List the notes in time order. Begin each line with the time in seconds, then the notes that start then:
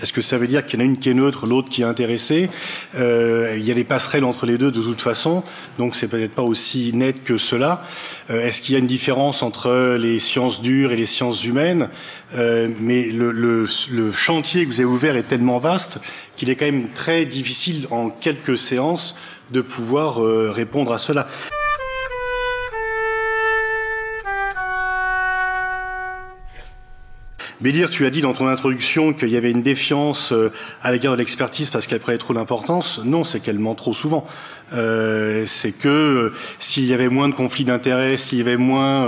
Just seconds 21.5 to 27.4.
21.50 D5
21.78 C5
22.09 B4
22.71 A4
24.24 G4
24.54 F#4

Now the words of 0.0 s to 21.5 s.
Est-ce que ça veut dire qu'il y en a une qui est neutre, l'autre qui est intéressée? Euh, Il y a des passerelles entre les deux de toute façon, donc c'est peut-être pas aussi net que cela. Euh, Est-ce qu'il y a une différence entre les sciences dures et les sciences humaines? Euh, Mais le, le, le chantier que vous avez ouvert est tellement vaste qu'il est quand même très difficile en quelques séances de pouvoir euh, répondre à cela.